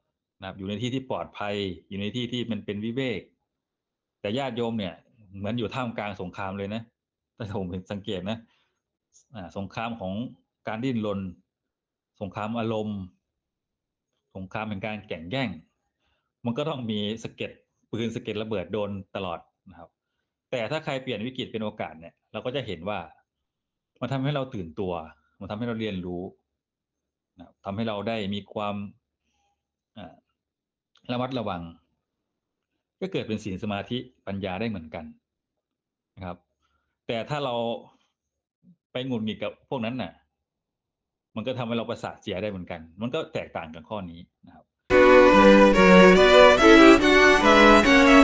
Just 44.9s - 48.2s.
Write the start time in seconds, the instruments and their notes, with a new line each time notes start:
44.90 cello B3, viola D4, violin F#4 B4
45.32 cello G3, violin B4
45.73 cello F#3, viola F#4, violin A#4 C#5
46.15 cello B3, violin B4 D5
46.57 cello C#4, viola E4, violin A4 E5
46.78 violin G4
46.98 viola D4, cello D4, violin F#4 F#5
47.40 cello G#3, violin B4 E5
47.82 cello A#3, viola C#4, violin C#5 F#5
48.05 violin E5